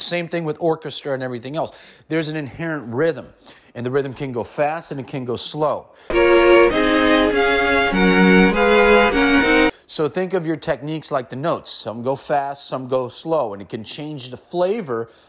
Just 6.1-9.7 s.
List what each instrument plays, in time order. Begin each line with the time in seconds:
6.10 cello A#3, viola F4, violin A#4 C#5
6.70 cello C4, viola D#4, violin G#4 D#5
7.31 cello C#4, viola C#4, violin F5
7.91 cello F#3, violin A#4 F#5
8.49 cello G#3, viola G#4, violin B4 F5
9.08 cello A#3, viola C#4, violin A#4 F#5
9.41 cello C4, viola D#4